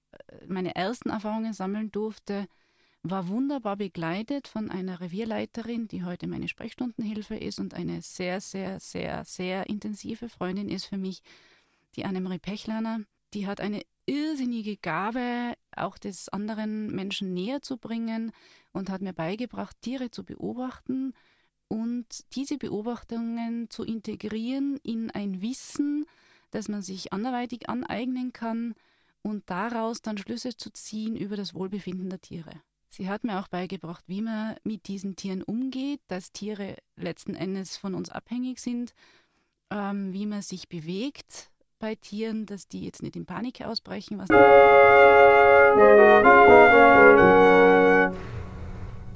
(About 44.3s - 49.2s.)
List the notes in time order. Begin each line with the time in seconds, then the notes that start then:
44.30 C#4 G#4 C#5 F5
45.75 G#3 C5 D#5
45.97 F#4 A#4
46.23 C#4 F4 G#4 F5
46.47 B3 D#4
46.69 A#3 C#4 C#5
46.94 G#3 B4
47.16 F#3 A#4 F#5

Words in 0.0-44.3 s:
äh, meine ersten Erfahrungen sammeln durfte, war wunderbar begleitet von einer Revierleiterin, die heute meine Sprechstundenhilfe ist und eine sehr, sehr, sehr, sehr intensive Freundin ist für mich, die Annemarie Pechlaner. Die hat eine irrsinnige Gabe, auch des anderen Menschen näher zu bringen und hat mir beigebracht, Tiere zu beobachten und diese Beobachtungen zu integrieren in ein Wissen, das man sich anderweitig aneignen kann und daraus dann Schlüsse zu ziehen über das Wohlbefinden der Tiere. Sie hat mir auch beigebracht, wie man mit diesen Tieren umgeht, dass Tiere letzten Endes von uns abhängig sind, ähm, wie man sich bewegt, bei Tieren, dass die jetzt nicht in Panik ausbrechen, was